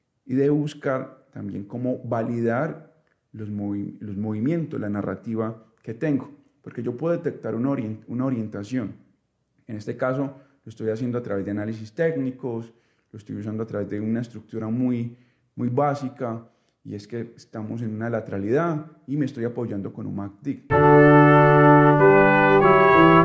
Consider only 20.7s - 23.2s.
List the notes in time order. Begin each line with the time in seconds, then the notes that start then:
20.70 D3 D4 F#4 A4
21.98 G3 G4 B4
22.60 F#3 E4 C#5
22.94 E3